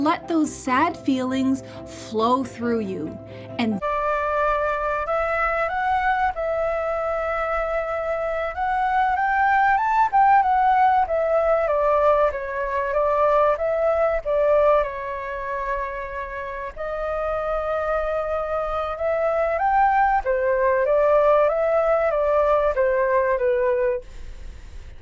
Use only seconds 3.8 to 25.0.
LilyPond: \new Staff \with { instrumentName = "flute" } { \time 4/4 \tempo 4 = 95 d''2 e''4 fis''4 | e''2.~ e''8 fis''8~ | fis''8 g''4 a''8 g''8 fis''4 e''8~ | e''8 d''4 cis''4 d''4 e''8~ |
e''8 d''4 cis''2~ cis''8~ | cis''8 dis''2.~ dis''8 | e''4 g''4 c''4 d''4 | e''4 d''4 c''4 b'4 | }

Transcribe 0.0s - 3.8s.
let those sad feelings flow through you. And